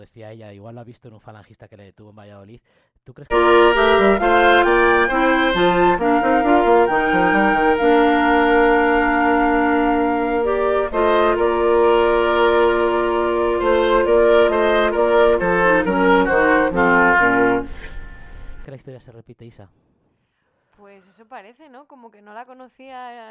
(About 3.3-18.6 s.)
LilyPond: <<
  \new Staff \with { instrumentName = "flute" } { \time 4/4 \tempo 4 = 134 d''4 e''4 f''4 g''4~ | g''4 a''4 f''2 | g''2 f''2~ | f''1 |
d''4 dis''4 d''2~ | d''2. c''4 | d''4 dis''4 d''4 c''4 | ais'4 c''4 a'4 ais'4 | }
  \new Staff \with { instrumentName = "oboe" } { \time 4/4 ais'2 c''4 d''4 | c''2 ais'2~ | ais'1~ | ais'1~ |
ais'4 c''4 ais'2~ | ais'2. c''4 | ais'4 c''4 ais'4 a'4 | ais'4 fis'4 f'2 | }
  \new Staff \with { instrumentName = "clarinet" } { \time 4/4 f'4 g'4 f'2 | e'4 f'4 d'8 dis'8 f'4 | dis'2 d'2~ | d'1 |
g'4 f'2.~ | f'1~ | f'2.~ f'8 dis'8 | cis'4 dis'4 c'4 cis'4 | }
  \new Staff \with { instrumentName = "bassoon" } { \time 4/4 ais4 a8 g8 a4 ais4 | c'4 f4 ais8 c'8 d'8 ais8 | dis8 f8 g8 dis8 ais2~ | ais1~ |
ais4 a4 ais2~ | ais2. a4 | ais4 a4 ais4 f4 | fis4 dis4 f4 ais,4 | }
>>